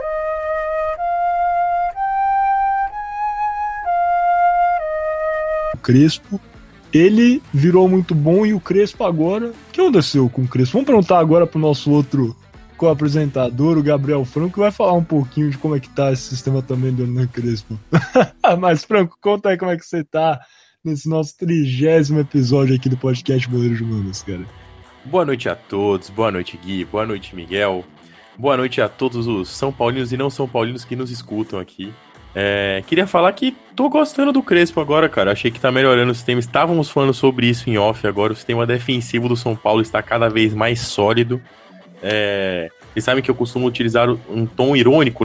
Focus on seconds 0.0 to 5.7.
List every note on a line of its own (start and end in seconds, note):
0.00 0.95 D#5
0.97 1.92 F5
1.94 2.89 G5
2.89 3.84 G#5
3.85 4.79 F5
4.79 5.74 D#5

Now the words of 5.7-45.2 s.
Crespo, ele virou muito bom e o Crespo agora. O que aconteceu com o Crespo? Vamos perguntar agora pro nosso outro co-apresentador, o Gabriel Franco, vai falar um pouquinho de como é que tá esse sistema também do Hernan Crespo. Mas, Franco, conta aí como é que você tá nesse nosso trigésimo episódio aqui do podcast Boleiros Humanos, cara. Boa noite a todos, boa noite Gui, boa noite Miguel, boa noite a todos os São Paulinos e não São Paulinos que nos escutam aqui. É, queria falar que tô gostando do Crespo agora, cara. Achei que tá melhorando o sistema. Estávamos falando sobre isso em off agora. O sistema defensivo do São Paulo está cada vez mais sólido. É, vocês sabem que eu costumo utilizar um tom irônico